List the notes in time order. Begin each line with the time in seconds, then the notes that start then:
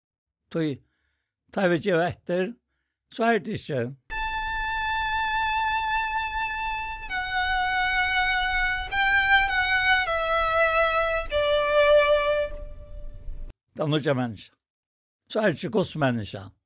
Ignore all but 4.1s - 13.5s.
4.10 A5
7.08 F#5
8.91 G5
9.48 F#5
10.06 E5
11.30 D5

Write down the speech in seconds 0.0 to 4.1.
Tog, tar vi gjever etter, så er det ikke